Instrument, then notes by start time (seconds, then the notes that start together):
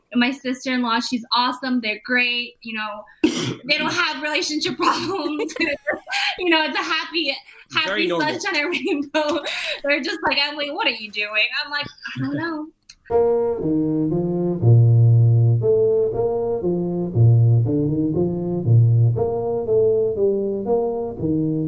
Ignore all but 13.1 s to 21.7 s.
tuba
13.10 A#3
13.60 D#3
14.10 F3
14.61 A#2
15.61 A3
16.13 A#3
16.62 F3
17.14 A#2
17.65 D3
17.88 D#3
18.14 F3
18.64 A#2
19.15 A#3
19.66 A3
20.16 G3
20.65 A#3
21.19 D#3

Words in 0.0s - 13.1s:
my sister-in-law. She's awesome. They're great. You know, they don't have relationship problems. you know, it's a happy, happy normal. sunshine and rainbow. They're just like, Emily, what are you doing? I'm like, I don't know.